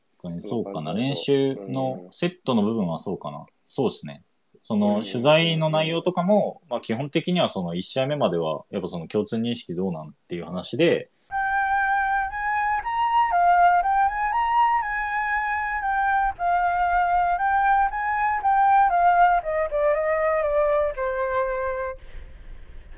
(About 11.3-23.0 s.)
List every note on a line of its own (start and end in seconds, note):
11.30 12.30 G5
12.30 12.80 G#5
12.83 13.31 A#5
13.31 13.82 F5
13.82 14.08 G5
14.08 14.32 G#5
14.32 14.81 A#5
14.81 15.81 G#5
15.81 16.32 G5
16.38 17.38 F5
17.38 17.88 G5
17.90 18.41 G#5
18.42 18.89 G5
18.89 19.40 F5
19.43 19.68 D#5
19.70 19.94 D5
19.94 20.42 D#5
20.42 20.93 D5
20.96 21.97 C5